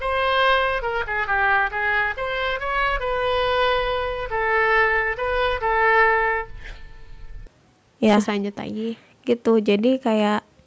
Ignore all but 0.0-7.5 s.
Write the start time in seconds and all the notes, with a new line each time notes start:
0.00 C5
0.82 A#4
1.07 G#4
1.27 G4
1.71 G#4
2.17 C5
2.60 C#5
2.99 B4
4.30 A4
5.17 B4
5.61 A4